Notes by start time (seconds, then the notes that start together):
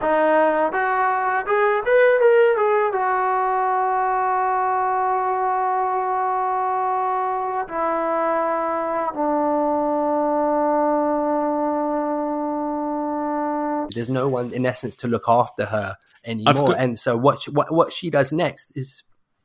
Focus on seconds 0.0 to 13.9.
0.01 D#4
0.72 F#4
1.46 G#4
1.85 B4
2.20 A#4
2.56 G#4
2.92 F#4
7.68 E4
9.13 D4